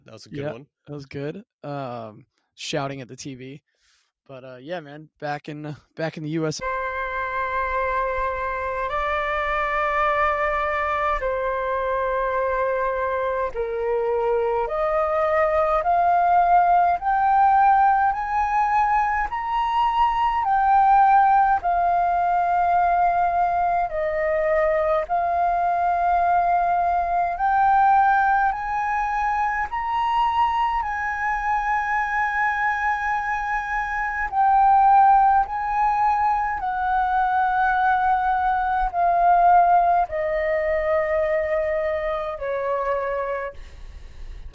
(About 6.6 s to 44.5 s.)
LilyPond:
\new Staff \with { instrumentName = "flute" } { \time 4/4 \tempo 4 = 52 c''2 d''2 | c''2 ais'4 dis''4 | f''4 g''4 gis''4 ais''4 | g''4 f''2 dis''4 |
f''2 g''4 gis''4 | ais''4 gis''2. | g''4 gis''4 fis''2 | f''4 dis''2 cis''4 | }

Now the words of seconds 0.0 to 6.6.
That was a good Yeah. one. that was good. Um, shouting at the TV, but uh, yeah, man. Back in back in the U.S.